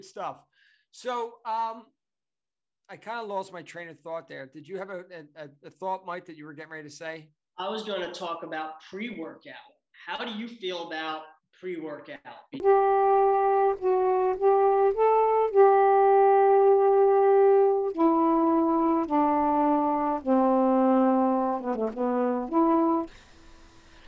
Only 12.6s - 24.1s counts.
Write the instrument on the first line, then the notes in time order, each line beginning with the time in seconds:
saxophone
12.60 G4
13.78 F#4
14.36 G4
14.94 A4
15.50 G4
17.91 E4
19.05 D4
20.22 C4
21.61 B3
21.75 A3
21.93 B3
22.49 E4